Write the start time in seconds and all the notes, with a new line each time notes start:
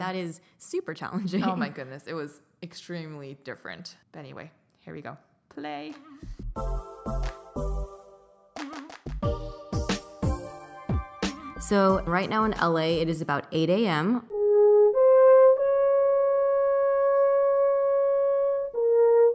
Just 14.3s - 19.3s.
14.30 G#4
14.93 C5
15.56 C#5
18.74 A#4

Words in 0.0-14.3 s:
that is super challenging. oh my goodness, it was extremely different. But anyway, here we go. Play. So right now in LA, it is about 8 a.m.